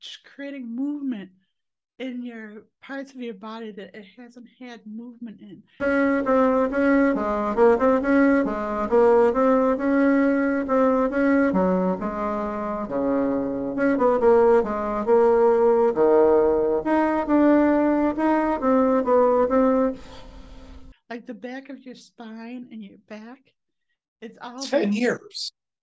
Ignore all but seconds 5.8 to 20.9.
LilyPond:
\new Staff \with { instrumentName = "bassoon" } { \time 4/4 \tempo 4 = 136 cis'4 c'4 cis'4 gis4 | ais8 c'8 cis'4 gis4 ais4 | c'4 cis'2 c'4 | cis'4 fis4 gis2 |
cis2 cis'8 b8 ais4 | gis4 ais2 dis4~ | dis4 dis'4 d'2 | dis'4 c'4 b4 c'4 | }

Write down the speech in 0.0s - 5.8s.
creating movement in your parts of your body that it hasn't had movement in,